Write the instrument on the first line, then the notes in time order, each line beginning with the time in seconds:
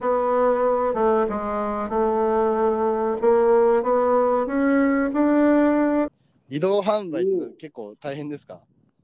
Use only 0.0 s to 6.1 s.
bassoon
0.00 B3
0.94 A3
1.29 G#3
1.89 A3
3.21 A#3
3.82 B3
4.46 C#4
5.13 D4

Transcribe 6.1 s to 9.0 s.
移動販売って結構大変ですか？